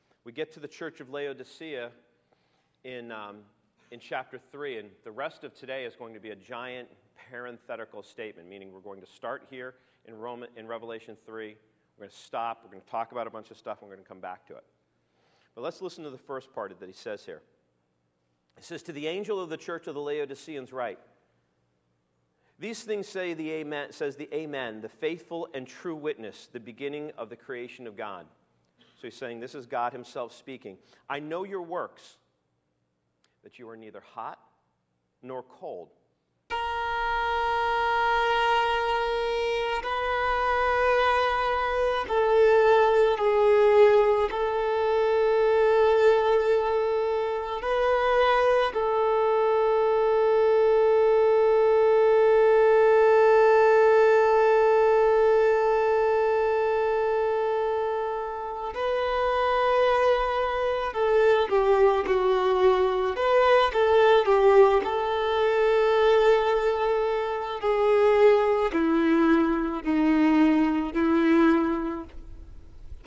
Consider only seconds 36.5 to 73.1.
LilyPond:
\new Staff \with { instrumentName = "violin" } { \time 4/4 \tempo 4 = 54 ais'2. b'4~ | b'4 a'4 gis'4 a'4~ | a'2 b'4 a'4~ | a'1~ |
a'1 | b'2 a'8 g'8 fis'4 | b'8 a'8 g'8 a'2~ a'8 | gis'4 e'4 dis'4 e'4 | }